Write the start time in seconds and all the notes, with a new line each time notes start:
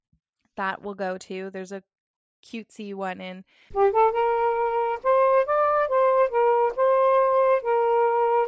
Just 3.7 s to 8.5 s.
3.73 G4
3.92 A4
4.12 A#4
5.03 C5
5.45 D5
5.88 C5
6.29 A#4
6.76 C5
7.62 A#4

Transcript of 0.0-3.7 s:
that will go to. There's a cutesy one in